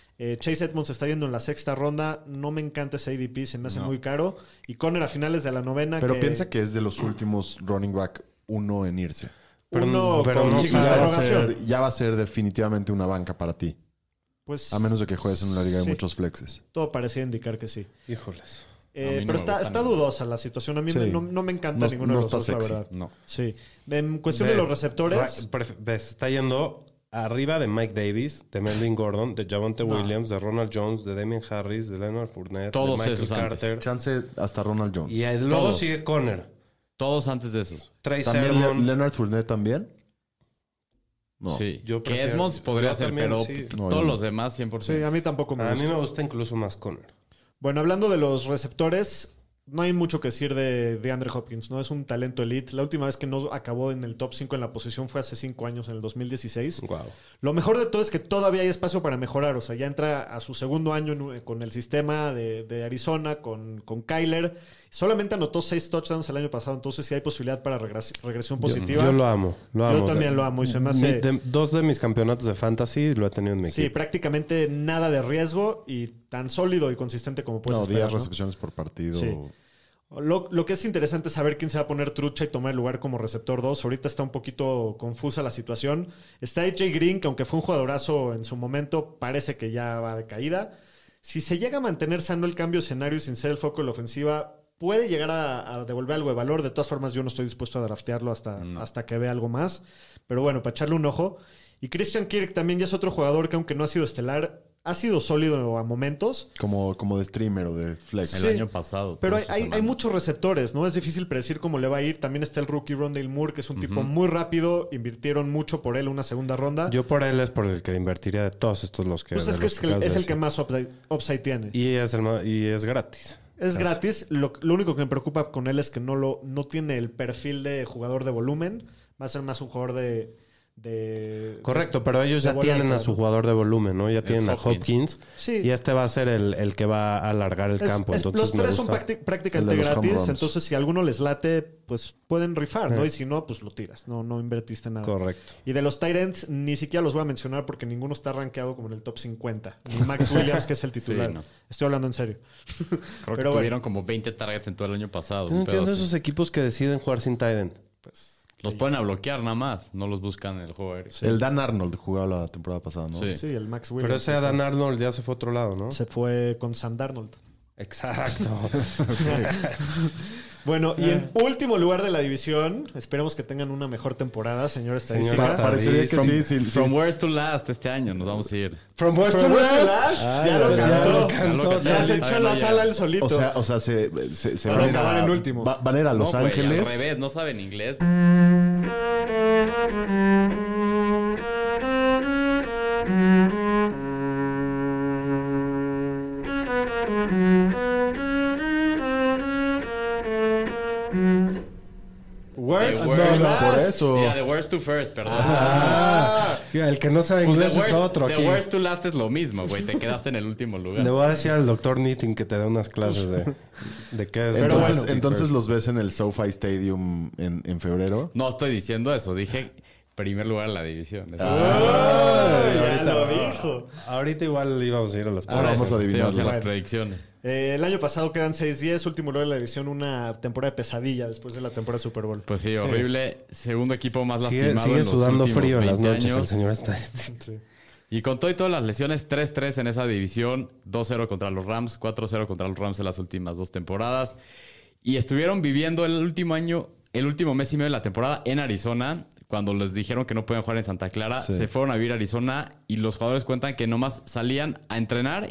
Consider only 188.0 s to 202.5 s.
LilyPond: \new Staff \with { instrumentName = "cello" } { \time 4/4 \tempo 4 = 142 f2 ais4 a4 | ais8 gis8 g4 gis2 | ais4 c'4 cis'4 ais4 | fis4 gis4 cis2~ |
cis1 | cis'8 b8 ais8 gis8 fis4 b4 | cis'4 dis'4 c'4 cis'4 | ais4 a4 ais4 fis4 | }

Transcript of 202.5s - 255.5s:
Worst The to worst- last. por eso. Mira, the worst to first, perdón. Ah, el que no sabe Pues inglés the worst, es otro the aquí. worst to last es lo mismo, güey. Te quedaste en el último lugar. Le voy a decir al doctor Knitting que te dé unas clases de, de qué es. Entonces, bueno. Entonces los ves en el SoFi Stadium en, en febrero. No estoy diciendo eso. Dije primer lugar en la división. Ya ahorita- lo dijo. Ahorita igual íbamos a ir a las Ah, vamos a hacer las Bueno. predicciones. Eh, el año pasado quedan 6-10, último lugar de la división, una temporada de pesadilla después de la temporada de Super Bowl. Pues sí, horrible. Segundo equipo más Sigue, lastimado sigue en los sudando últimos frío en las 20 noches el años. señor estadístico. Sí. Y con todo y todas las lesiones, 3-3 en esa división, 2-0 contra los Rams, 4-0 contra los Rams en las últimas dos temporadas. Y estuvieron viviendo el último año, el último mes y medio de la temporada en Arizona, cuando les dijeron que no pueden jugar en Santa Clara. Sí. Se fueron a vivir a Arizona y los jugadores cuentan que nomás salían a entrenar